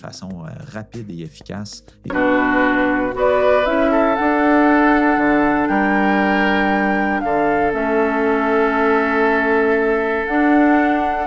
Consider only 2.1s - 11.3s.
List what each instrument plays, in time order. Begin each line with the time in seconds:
2.10 bassoon B2, clarinet D4, oboe F#4, flute B4
3.12 bassoon B3, clarinet F#4, oboe B4
3.18 flute D5
3.65 bassoon C#4, clarinet E4, flute E5
3.91 oboe A4
4.15 clarinet D4, bassoon D4, flute F#5
5.16 bassoon D3
5.67 bassoon G3, oboe A#4, flute G5
7.20 bassoon D3, oboe A4, flute F5
7.71 bassoon A3, clarinet C#4, flute E5
10.26 bassoon D4, clarinet D4, flute F#5